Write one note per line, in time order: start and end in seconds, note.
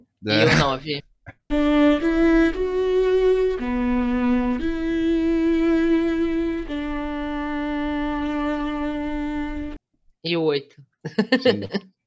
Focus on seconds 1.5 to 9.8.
1.50 2.00 D4
2.01 2.53 E4
2.53 3.57 F#4
3.59 4.59 B3
4.59 6.66 E4
6.67 9.77 D4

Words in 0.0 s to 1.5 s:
É. e o 9